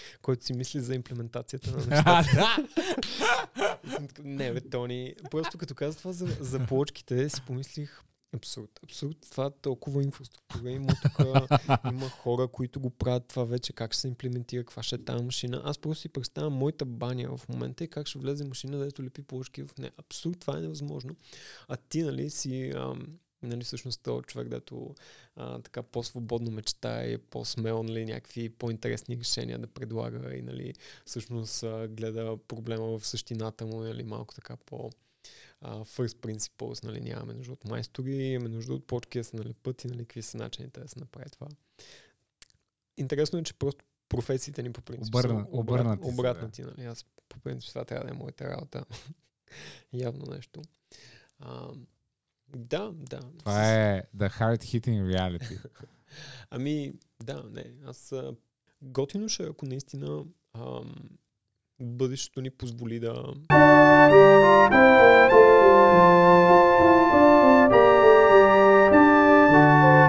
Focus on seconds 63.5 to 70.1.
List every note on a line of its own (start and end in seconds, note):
63.50 64.09 D4
63.50 64.10 F#4
63.50 64.72 D5
63.50 64.09 A5
64.09 64.69 G3
64.09 64.41 G4
64.09 64.69 A#5
64.42 64.70 F4
64.70 64.99 C4
64.70 65.30 E4
64.70 67.10 C5
64.70 65.28 G5
64.99 65.29 A#3
65.28 65.60 A3
65.28 67.69 F4
65.28 67.68 A5
65.60 65.90 G3
65.90 66.49 F3
66.49 66.79 F4
66.79 67.09 E4
67.10 67.41 D4
67.10 69.80 D5
67.41 67.71 C4
67.69 68.01 A#3
67.69 69.49 G4
67.69 68.91 A#5
68.01 68.29 A3
68.29 68.89 G3
68.91 69.48 D4
68.91 70.08 A5
69.48 70.08 D3
69.48 70.08 F#4
69.80 70.08 C5